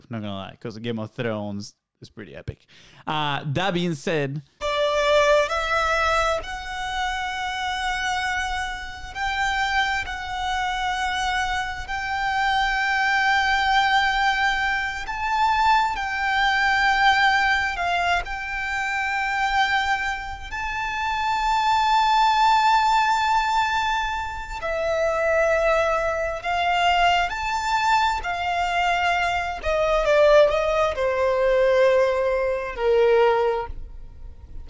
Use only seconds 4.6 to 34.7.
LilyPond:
\new Staff \with { instrumentName = "violin" } { \time 4/4 \tempo 4 = 66 d''4 e''4 fis''2~ | fis''4 g''4 fis''2 | g''2.~ g''8 a''8~ | a''8 g''2 f''8 g''4~ |
g''4. a''2~ a''8~ | a''2 e''2 | f''4 a''4 f''4. dis''8 | d''8 dis''8 c''2 ais'4 | }